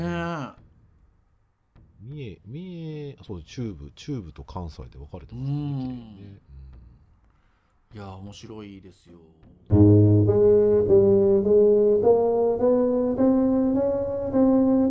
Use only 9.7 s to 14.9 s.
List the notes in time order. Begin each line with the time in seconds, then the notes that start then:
9.70 G#2
10.26 G#3
10.88 G3
11.43 G#3
12.03 A#3
12.59 B3
13.17 C4
13.74 C#4
14.32 C4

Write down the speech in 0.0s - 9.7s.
ね三重、三重、そう中部、中部と関西で分かれてますね。ねうん、いや、面白いですよ。